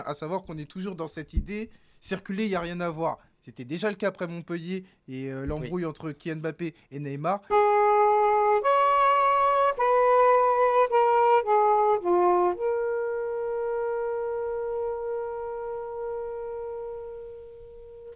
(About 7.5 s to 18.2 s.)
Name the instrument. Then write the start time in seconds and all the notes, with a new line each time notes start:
saxophone
7.50 G#4
8.61 C#5
9.77 B4
10.89 A#4
11.43 G#4
11.99 F4
12.54 A#4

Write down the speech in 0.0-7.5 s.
À savoir qu'on est toujours dans cette idée circuler, il n'y a rien à voir. C'était déjà le cas après Montpellier et euh, l'embrouille entre Kylian Mbappé et Neymar.